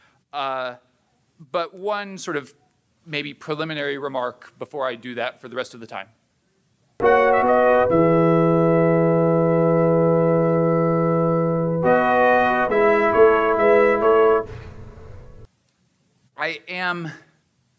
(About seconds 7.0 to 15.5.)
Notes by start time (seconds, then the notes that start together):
7.00 A#3 F#4 C#5 F#5
7.32 E5
7.41 B3 B4 D#5
7.89 E3 G#4 E5
11.82 B3 F#4 D#5
12.68 G#3 E4 E5
13.12 A3 A4 C#5
13.57 G#3 B4 E5
14.00 A3 A4 C#5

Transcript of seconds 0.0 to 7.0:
Uh, but one sort of maybe preliminary remark before I do that for the rest of the time.